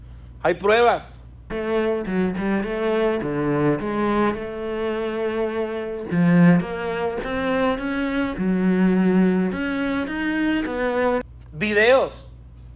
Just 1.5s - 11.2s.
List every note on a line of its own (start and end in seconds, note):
1.50 2.05 A3
2.06 2.34 F#3
2.38 2.63 G3
2.63 3.20 A3
3.22 3.79 D3
3.80 4.34 G#3
4.34 6.05 A3
6.11 6.60 F3
6.60 7.17 A#3
7.24 7.78 C4
7.78 8.35 C#4
8.37 9.52 F#3
9.52 10.07 C#4
10.07 10.64 D#4
10.65 11.21 B3